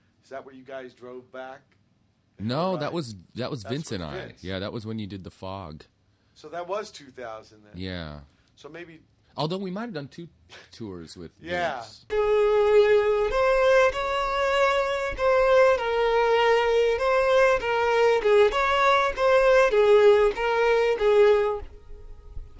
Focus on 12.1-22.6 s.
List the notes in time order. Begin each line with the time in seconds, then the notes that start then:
12.10 G#4
13.31 C5
13.92 C#5
15.17 C5
15.77 A#4
16.98 C5
17.60 A#4
18.23 G#4
18.51 C#5
19.16 C5
19.71 G#4
20.35 A#4
20.99 G#4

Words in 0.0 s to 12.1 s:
Is that where you guys drove back? No, that was that was That's Vince and I. Vince. Yeah, that was when you did the fog. So that was 2000 then. Yeah. So maybe Although we might have done two tours with Yeah, Vince.